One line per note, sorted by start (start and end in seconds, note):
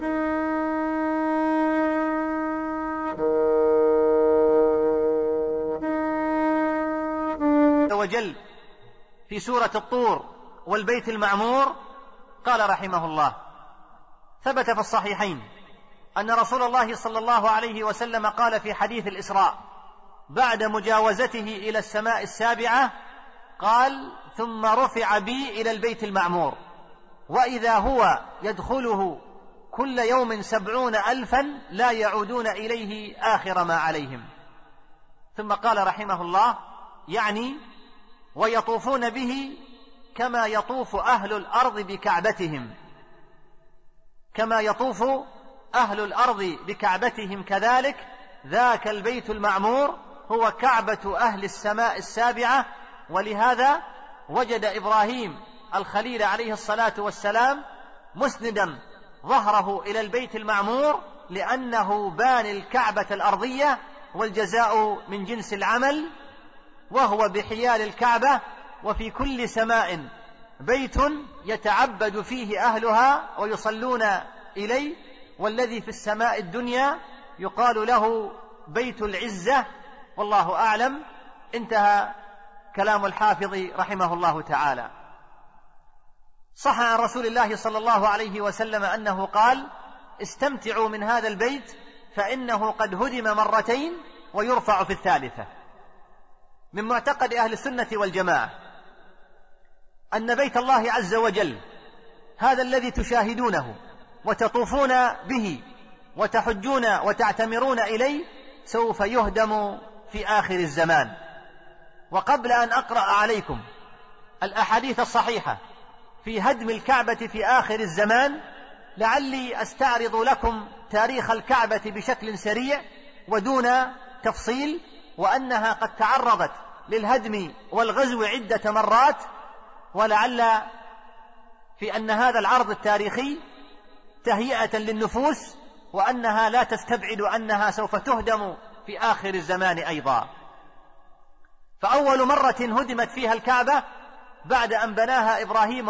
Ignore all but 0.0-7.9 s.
0.00 3.16 D#4
3.16 5.79 D#3
5.80 7.38 D#4
7.38 7.89 D4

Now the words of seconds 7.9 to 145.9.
وجل في سورة الطور والبيت المعمور؟ قال رحمه الله. ثبت في الصحيحين أن رسول الله صلى الله عليه وسلم قال في حديث الإسراء بعد مجاوزته إلى السماء السابعة قال ثم رفع بي إلى البيت المعمور وإذا هو يدخله كل يوم سبعون ألفا لا يعودون إليه آخر ما عليهم. ثم قال رحمه الله يعني ويطوفون به كما يطوف أهل الأرض بكعبتهم. كما يطوف أهل الأرض بكعبتهم كذلك ذاك البيت المعمور هو كعبة أهل السماء السابعة ولهذا وجد إبراهيم الخليل عليه الصلاة والسلام مسندا ظهره إلى البيت المعمور لأنه باني الكعبة الأرضية والجزاء من جنس العمل وهو بحيال الكعبة وفي كل سماء بيت يتعبد فيه أهلها ويصلون إليه والذي في السماء الدنيا يقال له بيت العزة. والله أعلم. انتهى كلام الحافظ رحمه الله تعالى. صح عن رسول الله صلى الله عليه وسلم أنه قال استمتعوا من هذا البيت فإنه قد هدم مرتين ويرفع في الثالثة. من معتقد أهل السنة والجماعة أن بيت الله عز وجل هذا الذي تشاهدونه وتطوفون به وتحجون وتعتمرون إليه سوف يهدم في آخر الزمان. وقبل أن أقرأ عليكم الأحاديث الصحيحة في هدم الكعبة في آخر الزمان لعلي أستعرض لكم تاريخ الكعبة بشكل سريع ودون تفصيل وأنها قد تعرضت للهدم والغزو عدة مرات ولعل في أن هذا العرض التاريخي تهيئة للنفوس وأنها لا تستبعد أنها سوف تهدم في آخر الزمان أيضا. فأول مرة هدمت فيها الكعبة بعد أن بناها إبراهيم